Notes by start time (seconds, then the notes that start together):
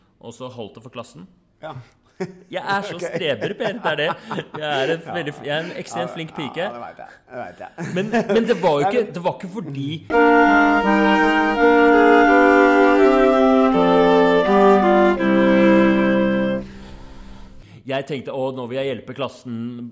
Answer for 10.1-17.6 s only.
10.10 A#3 D4 A#4 F5
10.46 G#3
10.81 G3 D#4 G5
11.20 G#3
11.55 A#3 D4 F5
11.91 G#4
12.26 B3 G4
12.97 C4 E5
13.36 C4
13.72 F3 A4 D5
14.42 G3 B3 G4
14.82 F4
15.16 C3 G3 E4 C5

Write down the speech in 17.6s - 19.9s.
jeg tenkte å, nå vil jeg hjelpe klassen.